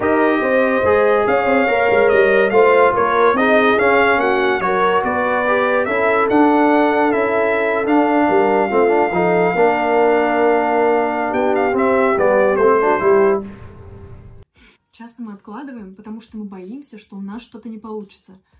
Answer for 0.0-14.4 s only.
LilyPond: <<
  \new Staff \with { instrumentName = "trumpet" } { \time 4/4 \tempo 4 = 143 dis''2. f''4~ | f''4 dis''4 f''4 cis''4 | dis''4 f''4 fis''4 cis''4 | d''2 e''4 fis''4~ |
fis''4 e''4.~ e''16 f''4~ f''16~ | f''1~ | f''2. g''8 f''8 | e''4 d''4 c''2 | }
  \new Staff \with { instrumentName = "horn" } { \time 4/4 ais'4 c''2 cis''4~ | cis''2 c''4 ais'4 | gis'2 fis'4 ais'4 | b'2 a'2~ |
a'2.~ a'8. ais'16~ | ais'8. f'4 a'4 ais'4~ ais'16~ | ais'2. g'4~ | g'2~ g'8 fis'8 g'4 | }
  \new Staff \with { instrumentName = "trombone" } { \time 4/4 g'2 gis'2 | ais'2 f'2 | dis'4 cis'2 fis'4~ | fis'4 g'4 e'4 d'4~ |
d'4 e'4.~ e'16 d'4~ d'16~ | d'8. c'8 d'8 dis'4 d'4~ d'16~ | d'1 | c'4 b4 c'8 d'8 e'4 | }
  \new Staff \with { instrumentName = "tuba" } { \time 4/4 dis'4 c'4 gis4 cis'8 c'8 | ais8 gis8 g4 a4 ais4 | c'4 cis'4 ais4 fis4 | b2 cis'4 d'4~ |
d'4 cis'4.~ cis'16 d'4 g16~ | g8. a4 f4 ais4~ ais16~ | ais2. b4 | c'4 g4 a4 g4 | }
>>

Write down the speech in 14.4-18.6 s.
Часто мы откладываем, потому что мы боимся, что у нас что-то не получится.